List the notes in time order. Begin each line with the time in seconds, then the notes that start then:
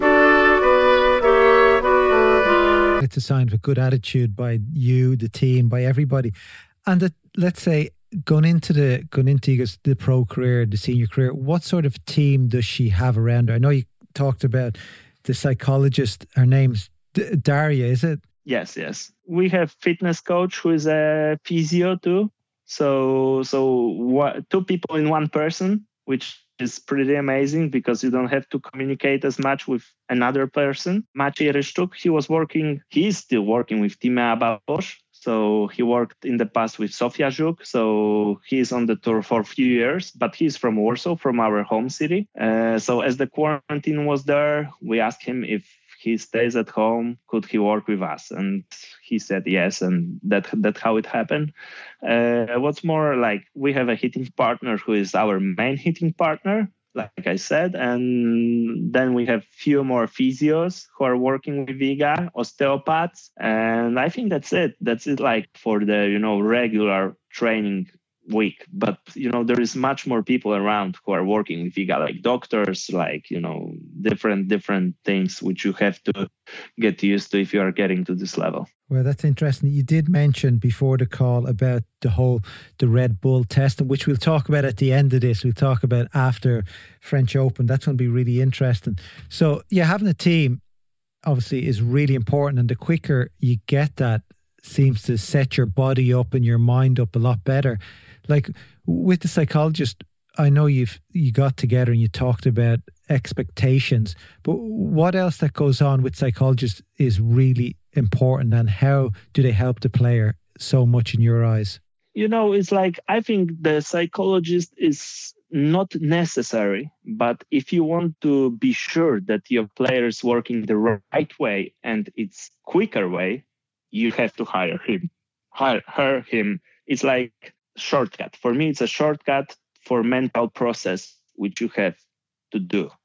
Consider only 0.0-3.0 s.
0.00 D4 F#4 A4 D5
0.61 B3 B4
1.20 A#3 G4 C#5 E5
1.80 B3 F#4 B4 D5
2.10 A3
2.44 G#3 F4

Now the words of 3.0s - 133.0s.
it's a sign of a good attitude by you, the team, by everybody. And let's say, going into the going into the pro career, the senior career, what sort of team does she have around her? I know you talked about the psychologist. Her name's D- Daria, is it? Yes, yes. We have fitness coach who is a physio too. So so what, two people in one person, which is pretty amazing because you don't have to communicate as much with another person. Maciej Ryszczuk, he was working, he's still working with Timea Babos. So he worked in the past with Sofia Żuk. So he's on the tour for a few years, but he's from Warsaw, from our home city. Uh, so as the quarantine was there, we asked him if he stays at home, could he work with us? And he said yes, and that that's how it happened. Uh, what's more, like we have a hitting partner who is our main hitting partner, like I said, and then we have few more physios who are working with Iga, osteopaths, and I think that's it. That's it, like for the you know regular training week but you know there is much more people around who are working. With Iga like doctors like you know different different things which you have to get used to if you are getting to this level. Well that's interesting you did mention before the call about the whole the red bull test which we'll talk about at the end of this. We'll talk about after french open. That's going to be really interesting. So yeah having a team obviously is really important and the quicker you get that seems to set your body up and your mind up a lot better like with the psychologist, I know you've you got together and you talked about expectations, but what else that goes on with psychologists is really important, and how do they help the player so much in your eyes? You know, it's like I think the psychologist is not necessary, but if you want to be sure that your player is working the right way and it's quicker way, you have to hire him, hire her, him. It's like shortcut. For me, it's a shortcut for mental process which you have to do.